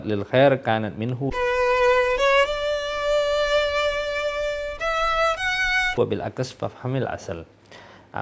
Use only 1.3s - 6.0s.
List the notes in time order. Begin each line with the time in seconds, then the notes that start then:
1.32 B4
2.17 C#5
2.45 D5
4.80 E5
5.36 F#5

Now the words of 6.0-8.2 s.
wa bil akas fafhamil asal nah,